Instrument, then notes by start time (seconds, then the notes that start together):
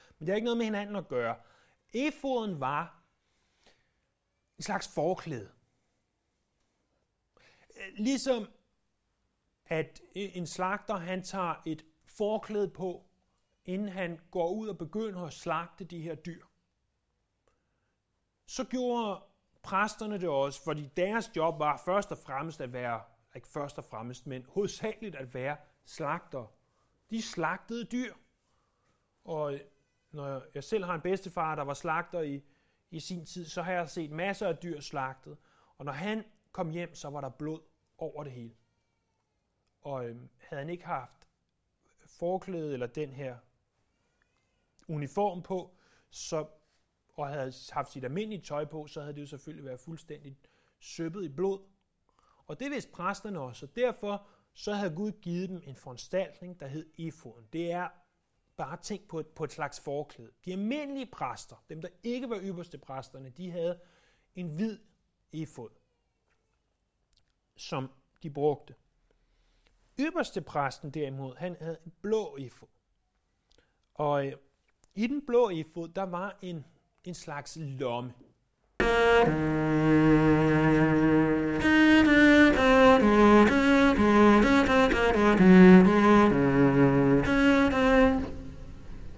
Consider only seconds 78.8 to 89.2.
cello
78.80 A#3
79.26 D#3
81.61 D#4
82.05 D4
82.56 C4
83.00 G#3
83.48 C#4
83.96 G#3
84.42 C#4
84.67 C4
84.92 A#3
85.14 G#3
85.38 F#3
85.85 G#3
86.30 C#3
87.25 C#4
87.71 C4